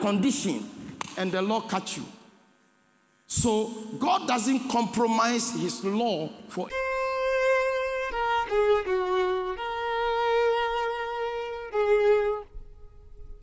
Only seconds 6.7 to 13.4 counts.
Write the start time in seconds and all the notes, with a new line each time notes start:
6.70 C5
8.11 A#4
8.49 G#4
8.85 F#4
9.56 A#4
11.71 G#4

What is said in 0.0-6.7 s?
condition and the law catch you. So God doesn't compromise his law for